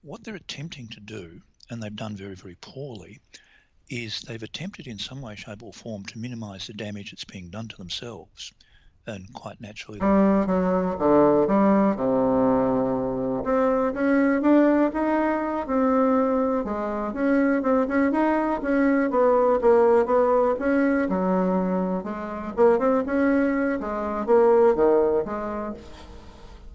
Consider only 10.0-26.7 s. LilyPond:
\new Staff \with { instrumentName = "bassoon" } { \time 4/4 \tempo 4 = 122 g4 fis4 d4 g4 | c2. c'4 | cis'4 d'4 dis'4. c'8~ | c'4. gis4 cis'4 c'8 |
cis'8 dis'4 cis'4 b4 ais8~ | ais8 b4 cis'4 fis4.~ | fis8 gis4 ais8 c'8 cis'4. | gis4 ais4 dis4 gis4 | }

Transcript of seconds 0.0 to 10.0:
What they're attempting to do, and they've done very, very poorly, is they've attempted in some way, shape, or form to minimise the damage that's being done to themselves and quite naturally